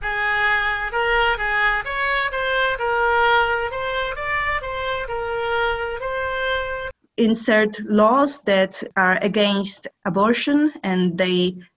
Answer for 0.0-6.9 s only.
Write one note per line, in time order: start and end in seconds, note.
0.01 0.91 G#4
0.91 1.37 A#4
1.37 1.83 G#4
1.85 2.31 C#5
2.31 2.78 C5
2.78 3.71 A#4
3.71 4.15 C5
4.15 4.61 D5
4.61 5.07 C5
5.08 6.00 A#4
6.00 6.91 C5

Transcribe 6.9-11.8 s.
insert laws that are against abortion, and they